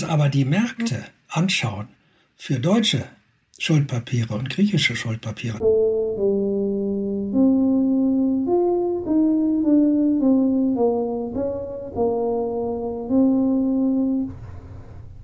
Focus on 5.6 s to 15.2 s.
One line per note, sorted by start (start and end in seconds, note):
5.60 6.17 A3
6.17 7.32 G3
7.32 8.46 C4
8.46 9.04 F4
9.06 9.63 D#4
9.63 10.20 D4
10.20 10.76 C4
10.76 11.33 A#3
11.34 11.92 C#4
11.95 13.08 A#3
13.08 14.24 C4